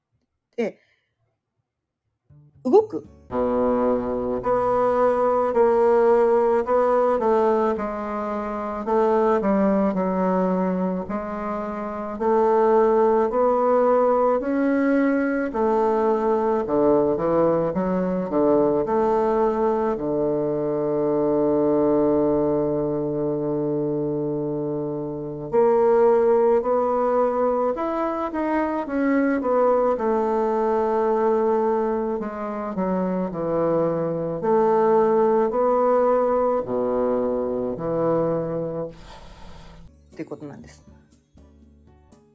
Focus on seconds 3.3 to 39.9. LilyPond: \new Staff \with { instrumentName = "bassoon" } { \time 4/4 \tempo 4 = 54 b,4 b4 ais4 b8 a8 | gis4 a8 g8 fis4 gis4 | a4 b4 cis'4 a4 | d8 e8 fis8 d8 a4 d4~ |
d1 | ais4 b4 e'8 dis'8 cis'8 b8 | a2 gis8 fis8 e4 | a4 b4 b,4 e4 | }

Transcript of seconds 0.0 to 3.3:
で動く